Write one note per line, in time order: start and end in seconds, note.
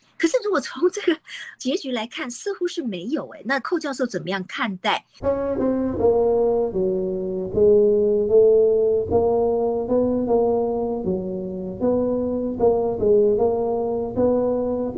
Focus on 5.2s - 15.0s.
5.22 5.59 C#4
5.59 5.98 C4
5.99 6.72 A#3
6.72 7.50 F#3
7.54 8.29 G#3
8.29 9.06 A3
9.10 9.88 A#3
9.88 10.27 B3
10.27 11.04 A#3
11.04 11.80 F#3
11.80 12.58 B3
12.59 12.98 A#3
12.99 13.37 G#3
13.37 14.15 A#3
14.15 14.93 B3